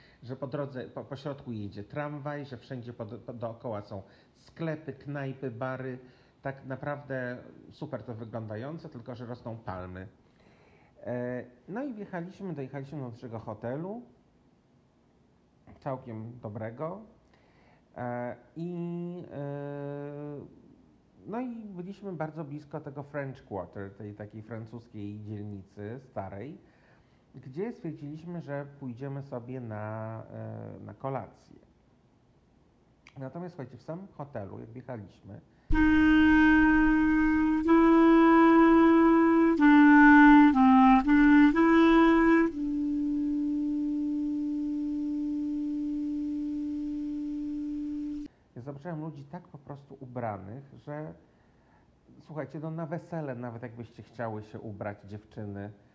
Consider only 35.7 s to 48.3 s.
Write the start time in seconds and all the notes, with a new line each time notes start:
35.72 D#4
37.64 E4
39.58 D4
40.53 C4
41.04 D4
41.52 E4
42.48 D4